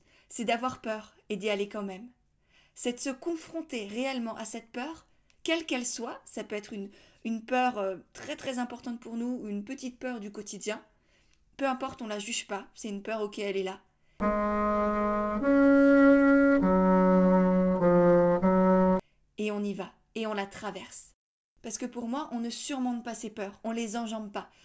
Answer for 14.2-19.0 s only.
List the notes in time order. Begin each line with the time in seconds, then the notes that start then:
14.20 G#3
15.40 C#4
16.61 F#3
17.79 F3
18.41 F#3